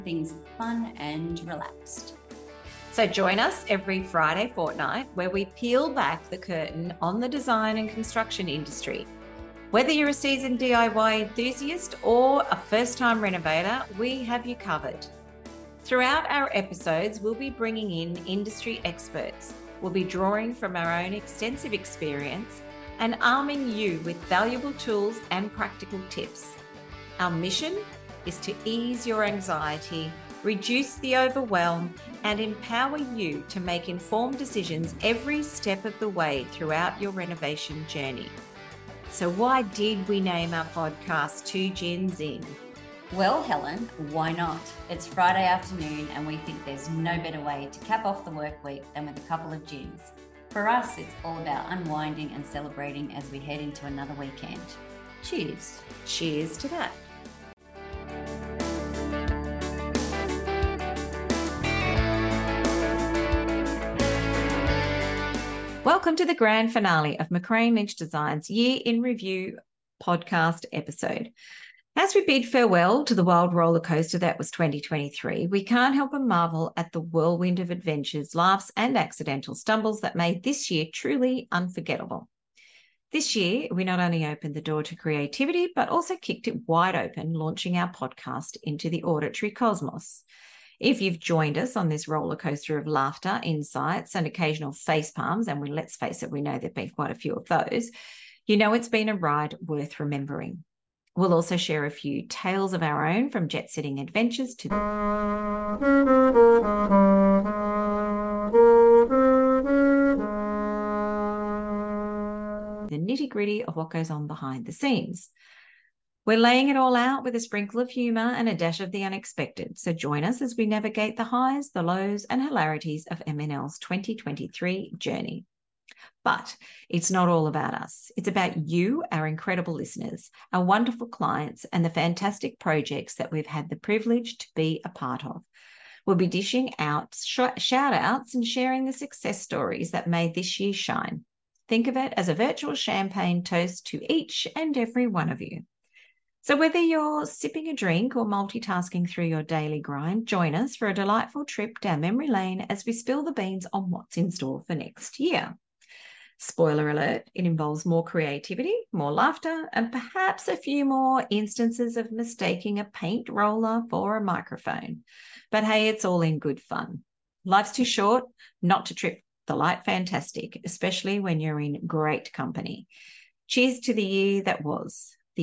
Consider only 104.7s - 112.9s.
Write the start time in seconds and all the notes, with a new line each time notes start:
104.70 G#3
105.80 C#4
106.05 C4
106.33 A#3
106.61 G#3
106.88 G3
107.42 G#3
108.51 A#3
109.08 C4
109.63 C#4
110.16 G#3